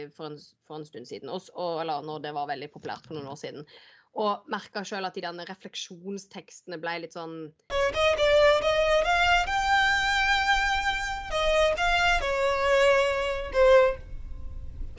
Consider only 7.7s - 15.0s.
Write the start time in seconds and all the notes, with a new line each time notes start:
7.70 C#5
7.94 D#5
8.17 D5
8.61 D#5
9.04 F5
9.46 G5
11.30 D#5
11.77 F5
12.20 C#5
13.52 C5